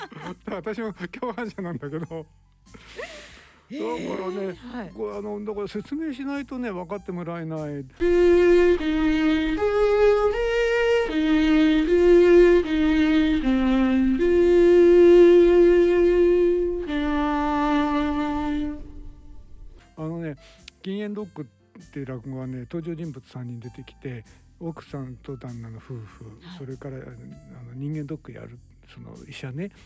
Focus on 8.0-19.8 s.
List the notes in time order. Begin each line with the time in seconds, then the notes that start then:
8.00 F4
8.79 D#4
9.57 G#4
10.34 A#4
11.09 D#4
11.86 F4
12.64 D#4
13.42 C4
14.19 F4
16.86 D4